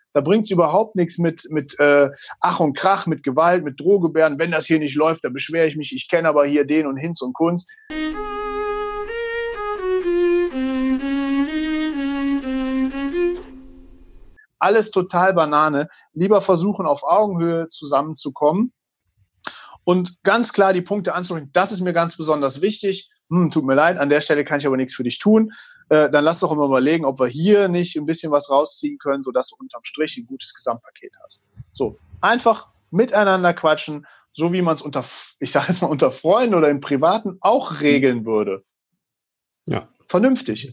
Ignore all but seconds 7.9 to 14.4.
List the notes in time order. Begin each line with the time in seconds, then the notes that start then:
7.90 D#4
8.13 G#4
9.08 A#4
9.55 G#4
9.78 F#4
10.03 F4
10.51 C4
10.99 C#4
11.46 D#4
11.92 C#4
12.42 C4
12.90 C#4
13.12 F4